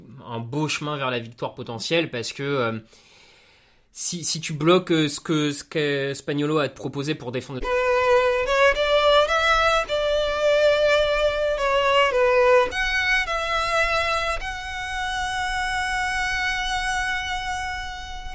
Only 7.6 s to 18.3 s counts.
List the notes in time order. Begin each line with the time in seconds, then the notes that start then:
7.63 B4
8.46 C#5
8.75 D5
9.27 E5
9.88 D5
11.57 C#5
12.12 B4
12.71 F#5
13.26 E5
14.40 F#5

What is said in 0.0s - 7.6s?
un, beau chemin vers la victoire potentielle parce que euh, si, si tu bloques euh, ce que, ce que Spagnolo a te proposé pour défendre